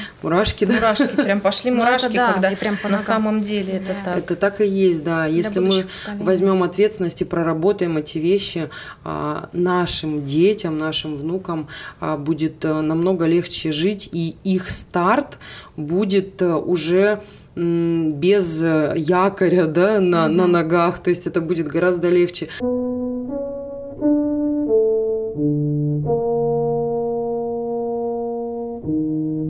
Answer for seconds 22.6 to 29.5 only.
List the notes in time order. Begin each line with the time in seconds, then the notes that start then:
22.60 B3
23.28 C#4
24.01 D4
24.66 A3
25.35 D3
26.05 A#3
28.84 D#3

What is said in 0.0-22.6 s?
мурашки, да? Мурашки, прям пошли Ну, мурашки, да, когда прям по на самом деле это так. Это так и есть, да. Если мы возьмем ответственность и проработаем эти вещи, а, нашим детям, нашим внукам а, будет а, намного легче жить, и их старт будет а, уже без э, якоря да, на, на ногах, то есть это будет гораздо легче.